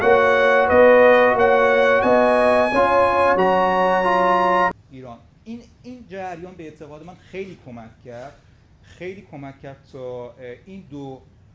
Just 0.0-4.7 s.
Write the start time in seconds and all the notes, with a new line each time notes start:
0.00 A#3 F#4 C#5 F#5
0.66 B3 B4 D#5
1.34 A#3 C#5 F#5
2.01 B3 D#5 G#5
2.71 C#4 F4 C#5
3.35 F#3 F#4 A#5
4.03 F4